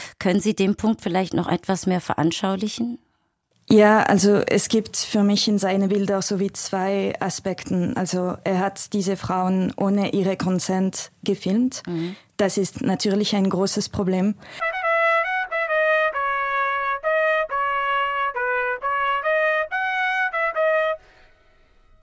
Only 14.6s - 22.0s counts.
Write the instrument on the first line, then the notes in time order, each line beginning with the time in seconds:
trumpet
14.60 E5
14.72 F#5
14.83 E5
15.24 F#5
15.51 E5
15.68 D#5
16.13 C#5
17.03 D#5
17.49 C#5
18.34 B4
18.82 C#5
19.23 D#5
19.71 F#5
20.32 E5
20.55 D#5